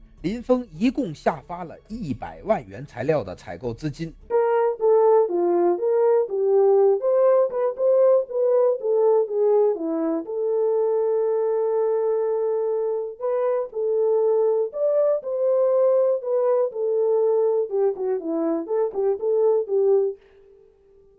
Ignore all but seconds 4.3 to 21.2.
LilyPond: \new Staff \with { instrumentName = "horn" } { \time 4/4 \tempo 4 = 121 ais'4 a'4 f'4 ais'4 | g'4. c''4 b'8 c''4 | b'4 a'4 gis'4 e'4 | a'1~ |
a'2 b'4 a'4~ | a'4 d''4 c''2 | b'4 a'2 g'8 fis'8 | e'4 a'8 g'8 a'4 g'4 | }